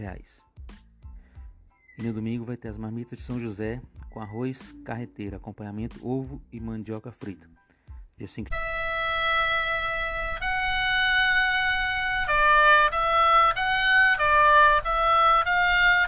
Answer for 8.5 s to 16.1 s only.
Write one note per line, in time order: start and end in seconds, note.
8.51 10.40 E5
10.40 12.27 F#5
12.27 12.90 D5
12.91 13.54 E5
13.55 14.18 F#5
14.18 14.81 D5
14.84 15.45 E5
15.45 16.08 F5